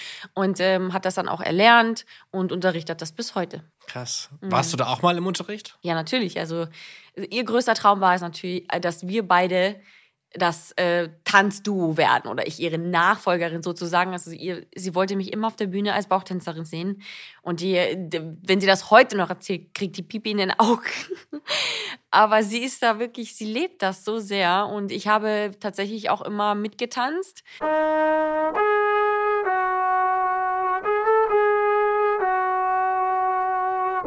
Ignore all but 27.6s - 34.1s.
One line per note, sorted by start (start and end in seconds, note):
27.62 28.54 D#4
28.56 29.45 G#4
29.45 30.83 F#4
30.84 31.04 G#4
31.04 31.27 A4
31.29 32.19 G#4
32.19 34.04 F#4